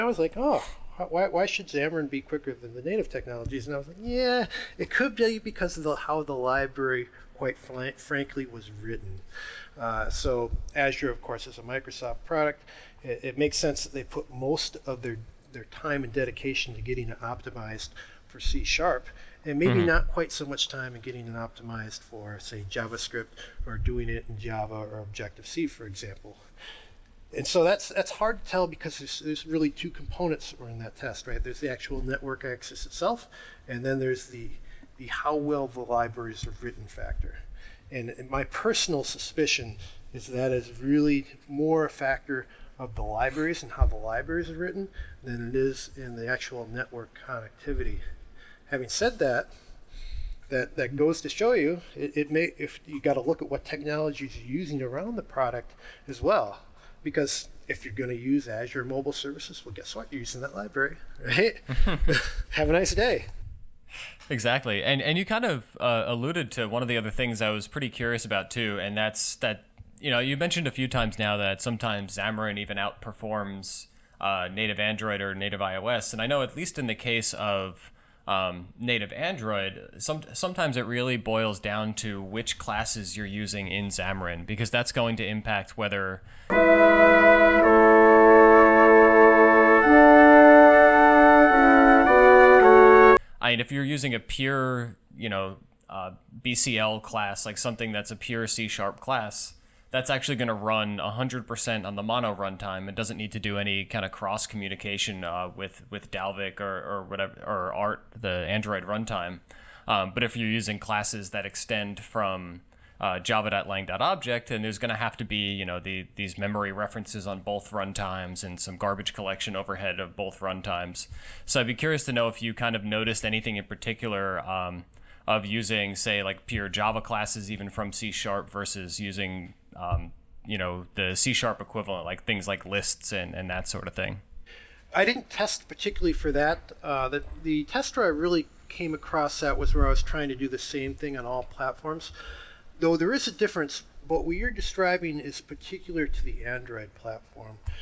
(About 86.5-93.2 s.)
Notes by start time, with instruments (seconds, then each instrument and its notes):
86.50 bassoon G#3, horn E4, trumpet B4, flute E5
87.62 bassoon A3, trumpet A4, flute C#5
89.81 horn D4, bassoon D4, flute F#5
91.49 bassoon C#4, horn E4
92.05 bassoon B3, horn F#4, trumpet D5
92.59 bassoon A3, trumpet C#5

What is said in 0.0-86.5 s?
I was like, oh, why, why should Xamarin be quicker than the native technologies? And I was like, yeah, it could be because of the, how the library, quite fl- frankly, was written. Uh, so Azure, of course, is a Microsoft product. It, it, makes sense that they put most of their, their time and dedication to getting it optimized for C Sharp, and maybe mm-hmm. not quite so much time in getting it optimized for, say, JavaScript or doing it in Java or Objective C, for example and so that's that's hard to tell because there's, there's really two components that were in that test, right? There's the actual network access itself, and then there's the the how well the libraries are written factor. And, and my personal suspicion is that is really more a factor of the libraries and how the libraries are written than it is in the actual network connectivity. Having said that, that, that goes to show you it, it may if you got to look at what technologies you're using around the product as well because if you're going to use Azure Mobile Services, well, guess what? You're using that library, right? Have a nice day. Exactly, and and you kind of uh, alluded to one of the other things I was pretty curious about too, and that's that you know you mentioned a few times now that sometimes Xamarin even outperforms uh, native Android or native iOS, and I know at least in the case of um, native Android, some, sometimes it really boils down to which classes you're using in Xamarin because that's going to impact whether